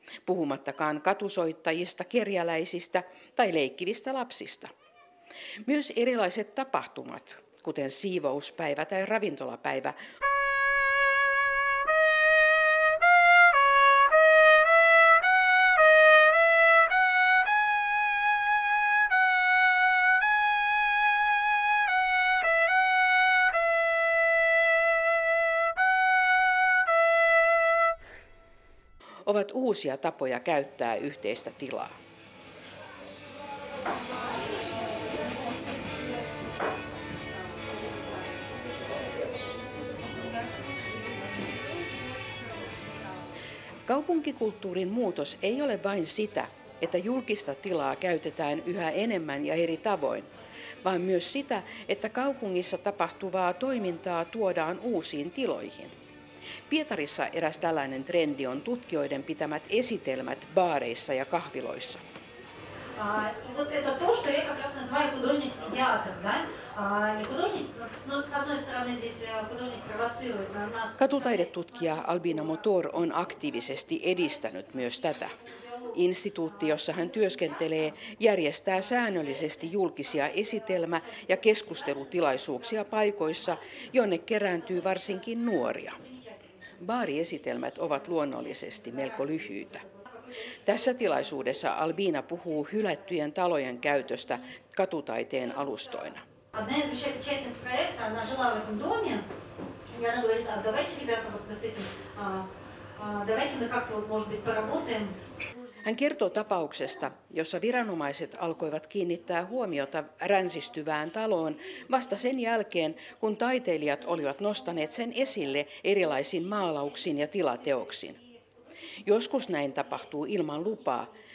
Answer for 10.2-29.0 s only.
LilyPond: \new Staff \with { instrumentName = "trumpet" } { \time 4/4 \tempo 4 = 108 cis''2. dis''4~ | dis''4 f''4 cis''4 dis''4 | e''4 fis''4 dis''4 e''4 | fis''4 gis''2. |
fis''2 gis''2~ | gis''4 fis''4 e''8 fis''4. | e''1 | fis''2 e''2 | }